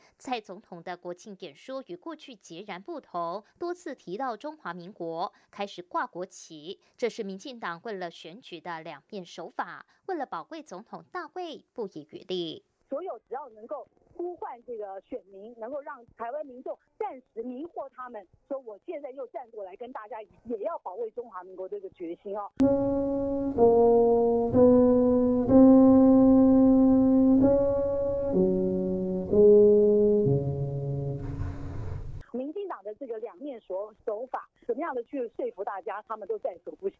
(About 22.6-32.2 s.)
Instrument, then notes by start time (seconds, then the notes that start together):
tuba
22.60 C#4
23.57 A#3
24.53 B3
25.48 C4
27.41 C#4
28.33 F#3
29.31 G#3
30.25 C#3